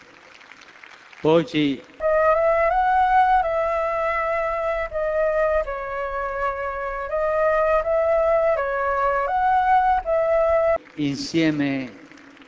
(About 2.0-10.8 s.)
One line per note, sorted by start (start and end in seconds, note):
2.00 2.35 D#5
2.35 2.70 E5
2.70 3.42 F#5
3.42 4.88 E5
4.90 5.64 D#5
5.65 7.09 C#5
7.09 7.82 D#5
7.83 8.56 E5
8.56 9.27 C#5
9.27 10.00 F#5
10.04 10.76 E5